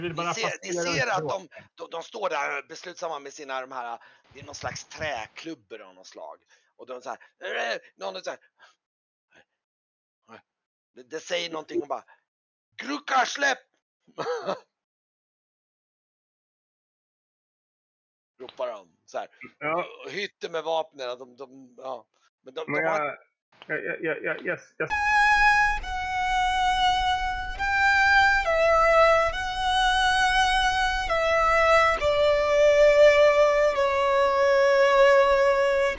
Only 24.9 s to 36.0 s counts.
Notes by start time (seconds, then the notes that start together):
24.90 G#5
25.82 F#5
27.58 G5
28.45 E5
29.32 F#5
31.08 E5
32.00 D5
33.75 C#5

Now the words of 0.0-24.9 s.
vill bara Ni ser, ni ser att de, de, de står där beslutsamma med sina de här, det är någon slags träklubbor av något slag. Och de så här, någon är så här, det, det säger någonting och bara Gruckar släpp! Ropar de så här. Ja, hytter med vapnen. De, de, ja. Men de, de men har, jag, jag, jag, jag, jag, jag